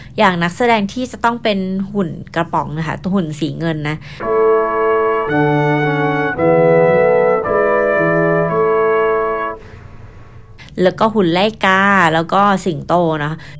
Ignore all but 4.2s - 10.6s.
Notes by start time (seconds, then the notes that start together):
4.20 A3 E4 A4 C#5
5.27 D3 D4 F#5
5.83 C#4
6.34 E3 B3 E5
6.40 G#4
6.87 F#3 A4
7.43 G#3 E4 B4 D5
7.95 E3 G#4
8.49 A3 A4 C#5